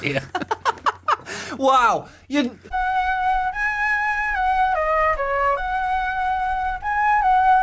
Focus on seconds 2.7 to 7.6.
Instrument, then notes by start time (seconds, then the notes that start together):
flute
2.71 F#5
3.52 G#5
4.35 F#5
4.74 D#5
5.16 C#5
5.56 F#5
6.82 G#5
7.22 F#5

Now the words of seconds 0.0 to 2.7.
Yeah. Wow. You're,